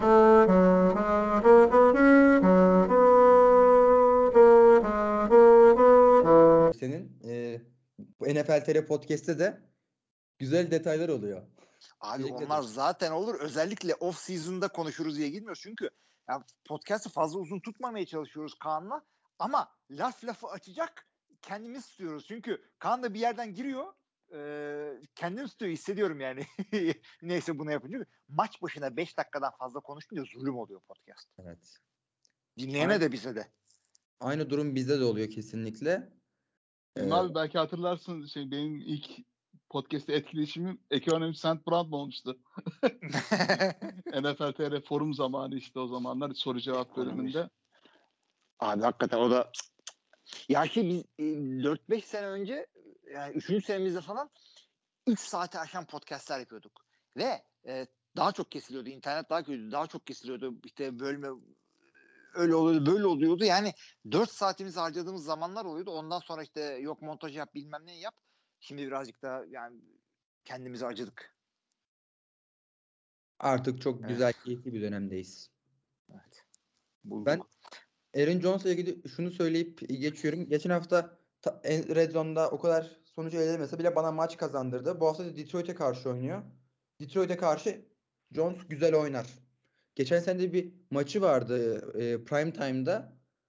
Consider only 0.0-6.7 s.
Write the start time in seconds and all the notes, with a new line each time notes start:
0.00 A3
0.47 F#3
0.94 G#3
1.43 A#3
1.70 B3
1.93 C#4
2.41 F#3
2.87 B3
4.33 A#3
4.81 G#3
5.29 A#3
5.75 B3
6.22 E3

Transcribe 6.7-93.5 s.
senin. E, bu NFL TR Podcast'te de güzel detaylar oluyor. Abi Teşekkür onlar ederim. zaten olur. Özellikle off season'da konuşuruz diye gitmiyoruz. Çünkü ya podcast'ı fazla uzun tutmamaya çalışıyoruz Kaan'la. Ama laf lafı açacak kendimiz tutuyoruz. Çünkü Kaan da bir yerden giriyor. E, kendim tutuyor hissediyorum yani. Neyse bunu yapınca. Maç başına 5 dakikadan fazla konuşunca zulüm oluyor podcast. Evet. Dinleyene de bize de. Aynı durum bizde de oluyor kesinlikle. Ee, abi belki hatırlarsın şey benim ilk podcast'te etkileşimim Ekonomi Sent Brand olmuştu. NFL TR forum zamanı işte o zamanlar soru cevap bölümünde. Abi hakikaten o da ya şey biz e, 4-5 sene önce yani 3. senemizde falan 3 saate aşan podcastler yapıyorduk. Ve e, daha çok kesiliyordu. İnternet daha kötüydü. Daha çok kesiliyordu. İşte bölme öyle oluyordu böyle oluyordu. Yani 4 saatimizi harcadığımız zamanlar oluyordu. Ondan sonra işte yok montaj yap bilmem ne yap. Şimdi birazcık da yani kendimizi acıdık. Artık çok Evet. güzel, keyifli bir dönemdeyiz. Evet. Bulduk. Ben Aaron Jones'la ilgili şunu söyleyip geçiyorum. Geçen hafta ta- en- Red Zone'da o kadar sonucu elde edemese bile bana maç kazandırdı. Bu hafta da Detroit'e karşı oynuyor. Detroit'e karşı Jones güzel oynar. Geçen sene de bir maçı vardı e, prime time'da